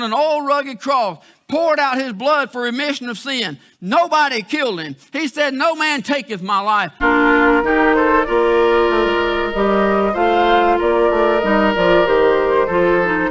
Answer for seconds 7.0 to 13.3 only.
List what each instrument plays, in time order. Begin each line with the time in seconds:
7.00 bassoon A#3, clarinet D4, oboe F4, flute A#4
7.62 bassoon D#3, clarinet D#4, oboe G4
7.94 oboe A4, flute C5
8.23 bassoon A#3, clarinet F4, oboe A#4, flute D5
8.89 bassoon A3
9.05 bassoon G#3
9.52 bassoon G3, clarinet G4, flute D#5
10.13 bassoon A3, clarinet F4, oboe C5, flute F5
10.78 bassoon A#3, oboe A#4, flute D5
11.09 bassoon A3
11.39 bassoon G3, clarinet D#4, flute D#5
11.75 bassoon F3, clarinet F4, flute D5
12.05 bassoon D#3, clarinet G4, flute C5
12.67 bassoon F3, clarinet F4, oboe A4
13.04 clarinet D#4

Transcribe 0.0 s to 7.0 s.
an old rugged cross, poured out his blood for remission of sin. Nobody killed him. He said, No man taketh my life.